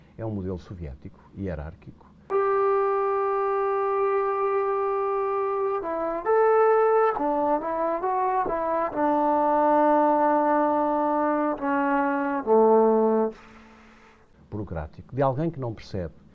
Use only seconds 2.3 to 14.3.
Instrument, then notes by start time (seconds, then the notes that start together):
trombone
2.30 G4
5.82 E4
6.25 A4
7.18 D4
7.60 E4
8.01 F#4
8.47 E4
8.92 D4
11.57 C#4
12.43 A3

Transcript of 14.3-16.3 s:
burocrático, de alguém que não percebe